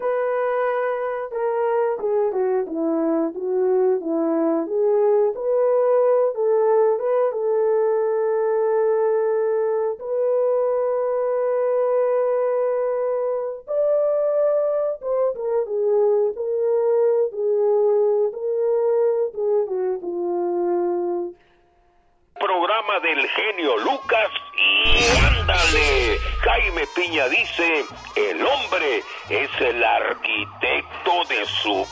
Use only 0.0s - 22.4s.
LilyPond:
\new Staff \with { instrumentName = "horn" } { \time 4/4 \tempo 4 = 90 b'2 ais'4 gis'8 fis'8 | e'4 fis'4 e'4 gis'4 | b'4. a'4 b'8 a'4~ | a'2. b'4~ |
b'1~ | b'8 d''2 c''8 ais'8 gis'8~ | gis'8 ais'4. gis'4. ais'8~ | ais'4 gis'8 fis'8 f'2 | }